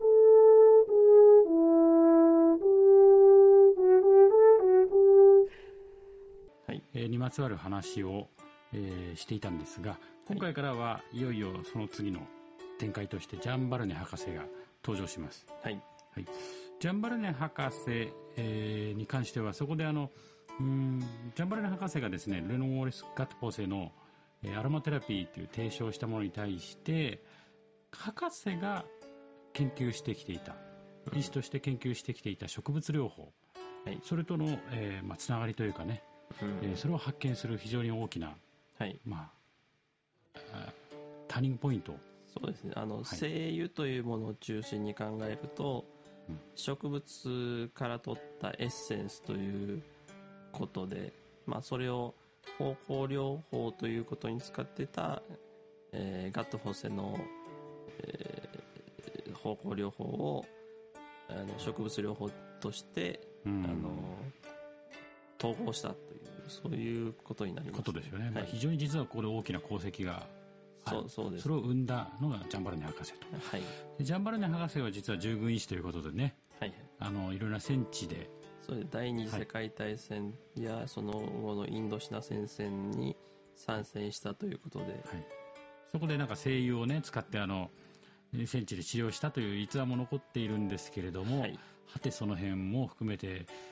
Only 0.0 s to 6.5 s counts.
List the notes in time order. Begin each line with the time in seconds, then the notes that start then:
0.00 A4
0.88 G#4
1.44 E4
2.61 G4
3.76 F#4
4.02 G4
4.30 A4
4.59 F#4
4.90 G4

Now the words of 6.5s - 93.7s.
はい。えー、にまつわる話を、えー、していたんですが今回からはいよいよその次の展開としてジャンバルネ博士が登場します。はい、はい、ジャンバルネ博士、えー、に関してはそこであのうん。ジャンバルネ博士がですねレノモーリス・ガト法生のアロマテラピーという提唱したものに対して博士が研究してきていた。医師として研究してきていた植物療法、はい、それとの、えーまあ、つながりというかね、うん、えー、それを発見する非常に大きな、はい。まあ、ターニングポイント。そうですね。あの、はい、精油というものを中心に考えると、うん、植物から取ったエッセンスということで、まあ、それを方向療法ということに使ってた、えー、ガット・フォセの、えー、方向療法をあの植物療法として、うん、あの統合したというそういうことになります、ね、ことですよね、はい、非常に実はここで大きな功績がそうそうです。それを生んだのがジャンバルネ博士と、はい、ジャンバルネ博士は実は従軍医師ということでね、はい、あのいろんな戦地でそれ第二次世界大戦やその後のインドシナ戦線に参戦したということで、はい、そこでなんか精油をね使ってあの戦地で治療したという逸話も残っているんですけれども、はい、はてその辺も含めて